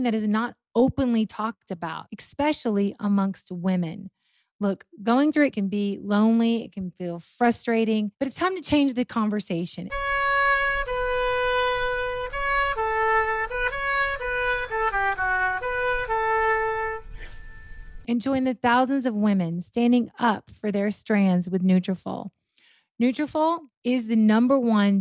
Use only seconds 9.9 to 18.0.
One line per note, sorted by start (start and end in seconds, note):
9.90 10.85 C#5
10.86 12.29 B4
12.32 12.76 C#5
12.76 13.47 A4
13.50 13.70 B4
13.70 14.18 C#5
14.19 14.67 B4
14.70 14.92 A4
14.92 15.15 G4
15.16 15.61 F#4
15.61 16.08 B4
16.08 17.03 A4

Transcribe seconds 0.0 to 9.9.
that is not openly talked about, especially amongst women. Look, going through it can be lonely, it can feel frustrating, but it's time to change the conversation